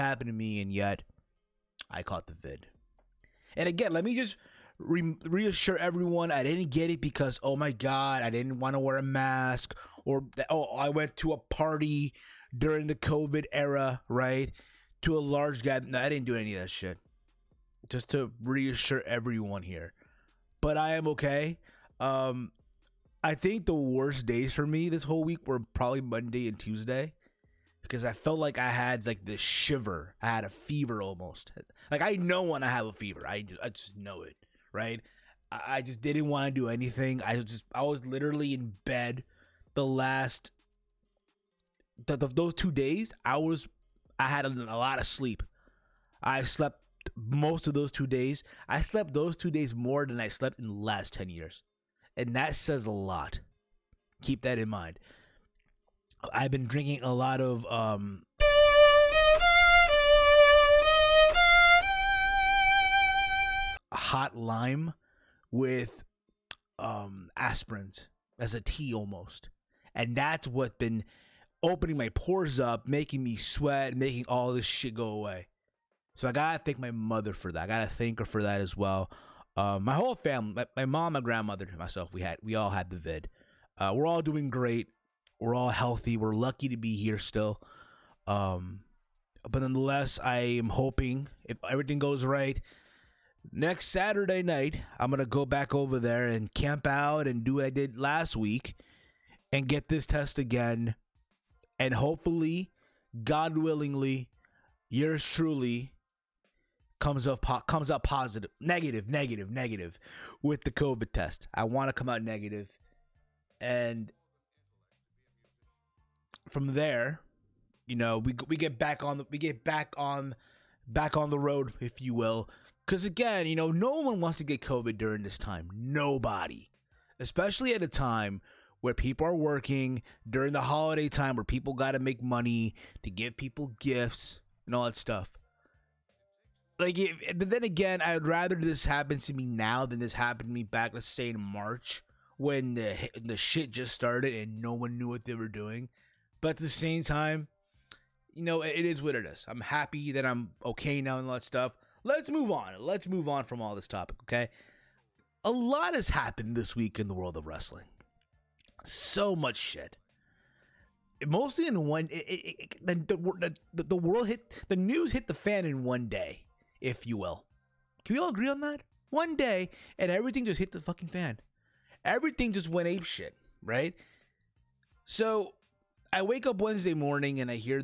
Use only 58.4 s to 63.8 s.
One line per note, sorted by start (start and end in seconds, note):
58.40 59.11 D5
59.11 59.36 D#5
59.40 59.88 F5
59.88 60.81 D5
60.81 61.30 D#5
61.34 61.81 F5
61.81 63.76 G5